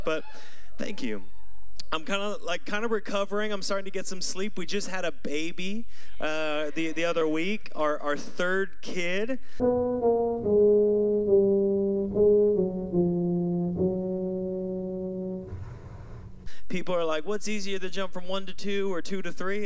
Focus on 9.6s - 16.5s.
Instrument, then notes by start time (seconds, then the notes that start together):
tuba
9.60 B3
10.01 A#3
10.43 G#3
11.26 G3
12.14 G#3
12.55 F#3
12.92 F3
13.77 F#3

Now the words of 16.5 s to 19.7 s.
People are like, "What's easier to jump from one to two or two to three?